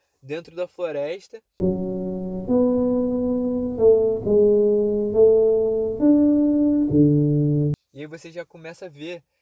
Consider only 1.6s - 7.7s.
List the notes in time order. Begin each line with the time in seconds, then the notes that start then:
1.60 F#3
2.47 B3
3.78 A3
4.25 G#3
5.13 A3
5.99 D4
6.90 D3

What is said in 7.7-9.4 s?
e aí você já começa a ver